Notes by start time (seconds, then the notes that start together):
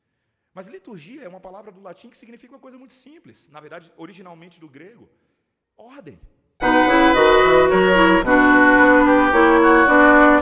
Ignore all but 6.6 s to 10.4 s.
6.60 B2 D#4 B4 F#5
6.86 C#3 E4
7.13 D#3 F#4 D#5
7.44 E3
7.69 F#3 A#4 C#5
7.94 E4
8.21 B2 D4 F#4 B4
8.79 B3
9.05 G4
9.32 A#3 E4 C#5
9.62 F#4
9.87 B3 D4 D5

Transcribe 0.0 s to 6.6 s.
Mas liturgia é uma palavra do latim que significa uma coisa muito simples. Na verdade, originalmente do grego: ordem,